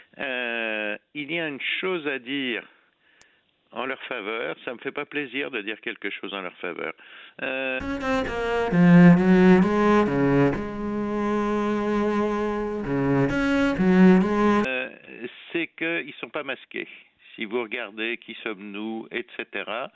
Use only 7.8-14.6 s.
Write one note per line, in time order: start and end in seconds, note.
7.80 8.01 C#4
8.01 8.24 C4
8.27 8.71 A#3
8.71 9.17 F3
9.17 9.62 F#3
9.62 10.06 G#3
10.06 10.52 C#3
10.55 12.84 G#3
12.84 13.29 C#3
13.29 13.75 C#4
13.78 14.21 F#3
14.21 14.65 G#3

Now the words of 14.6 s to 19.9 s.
c'est qu'ils sont pas masqués. Si vous regardez qui sommes-nous, etc.